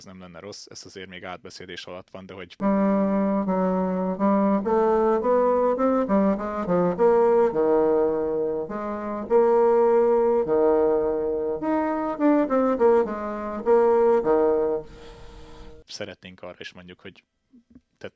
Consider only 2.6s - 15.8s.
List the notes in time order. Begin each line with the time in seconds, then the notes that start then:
2.60 G3
3.45 F#3
4.18 G3
4.64 A3
5.21 B3
5.76 C4
6.08 G3
6.37 G#3
6.66 F3
6.97 A#3
7.52 D#3
8.68 G#3
9.29 A#3
10.45 D#3
11.60 D#4
12.18 D4
12.48 C4
12.78 A#3
13.04 G#3
13.64 A#3
14.23 D#3